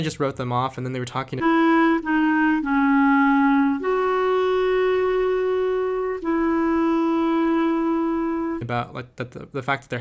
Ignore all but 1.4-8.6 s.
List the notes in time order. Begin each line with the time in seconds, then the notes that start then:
1.40 E4
2.02 D#4
2.62 C#4
3.80 F#4
6.22 E4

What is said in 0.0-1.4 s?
just wrote them off, and then they were talking